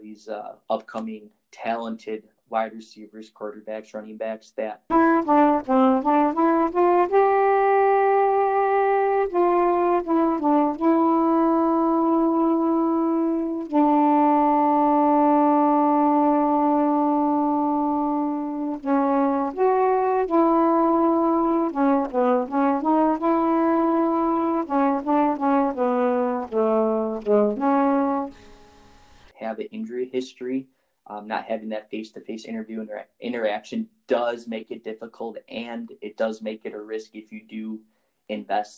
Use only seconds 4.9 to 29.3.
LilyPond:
\new Staff \with { instrumentName = "saxophone" } { \time 4/4 \tempo 4 = 82 e'8 d'8 c'8 d'8 e'8 f'8 g'4~ | g'2 f'4 e'8 d'8 | e'1 | d'1~ |
d'2. cis'4 | fis'4 e'2 cis'8 b8 | cis'8 dis'8 e'2 cis'8 d'8 | cis'8 b4 a4 gis8 cis'4 | }